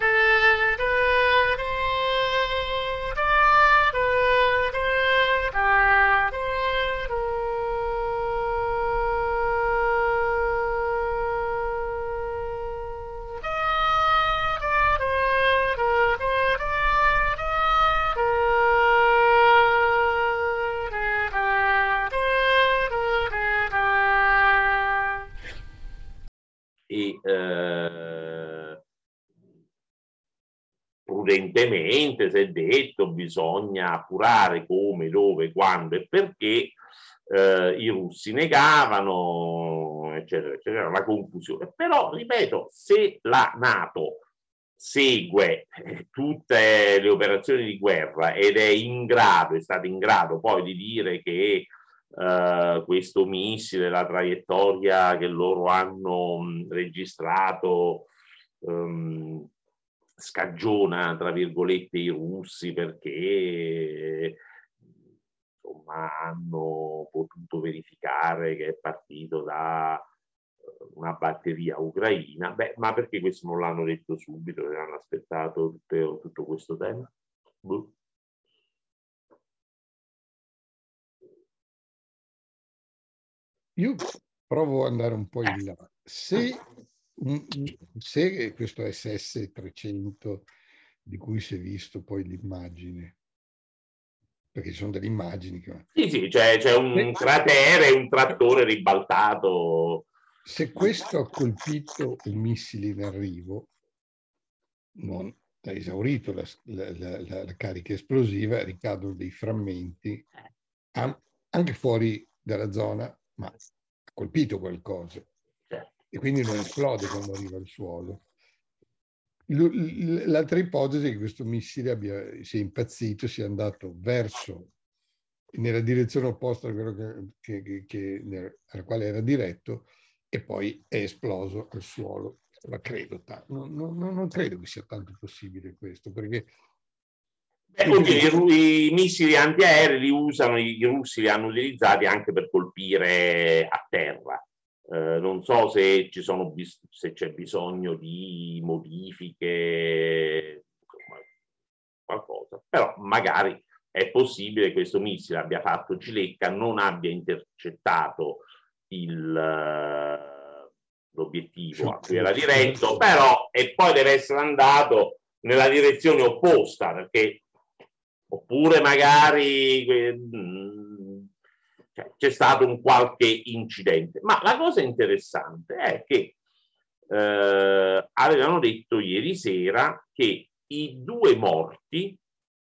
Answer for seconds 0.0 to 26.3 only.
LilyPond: \new Staff \with { instrumentName = "oboe" } { \time 4/4 \tempo 4 = 76 a'4 b'4 c''2 | d''4 b'4 c''4 g'4 | c''4 ais'2.~ | ais'1~ |
ais'4 dis''4. d''8 c''4 | ais'8 c''8 d''4 dis''4 ais'4~ | ais'2~ ais'8 gis'8 g'4 | c''4 ais'8 gis'8 g'2 | }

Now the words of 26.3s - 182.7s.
e eh, prudentemente si è detto bisogna appurare come, dove, quando e perché eh, i russi negavano, eccetera, eccetera, la confusione. Però, ripeto, se la Nato segue eh, tutte le operazioni di guerra ed è in grado, è stata in grado poi di dire che Uh, questo missile, la traiettoria che loro hanno mh, registrato um, scagiona, tra virgolette, i russi perché insomma, hanno potuto verificare che è partito da eh, una batteria ucraina, Beh, ma perché questo non l'hanno detto subito, hanno aspettato tutto, tutto questo tempo? Boh. Io provo ad andare un po' in là. Se, se questo SS300 di cui si è visto poi l'immagine perché ci sono delle immagini. Che... Sì, sì, c'è, c'è un cratere un trattore ribaltato. Se questo ha colpito un missile in arrivo, non ha esaurito la, la, la, la carica esplosiva, ricadono dei frammenti anche fuori dalla zona, ma ha colpito qualcosa. Certo. E quindi non esplode quando arriva al suolo. L'altra ipotesi è che questo missile abbia, sia impazzito, sia andato verso, nella direzione opposta a quello che, che, che, alla quale era diretto e poi è esploso al suolo. La credo, non, non, non credo che sia tanto possibile questo, perché Beh, oddio, i, i, missili antiaerei li usano, i, russi li hanno utilizzati anche per colpire a terra. Eh, non so se, ci sono, se c'è bisogno di modifiche, qualcosa, però magari è possibile che questo missile abbia fatto cilecca, non abbia intercettato il, eh, l'obiettivo a cui era diretto, però e poi deve essere andato nella direzione opposta, perché oppure magari cioè, c'è stato un qualche incidente. Ma la cosa interessante è che eh, avevano detto ieri sera che i due morti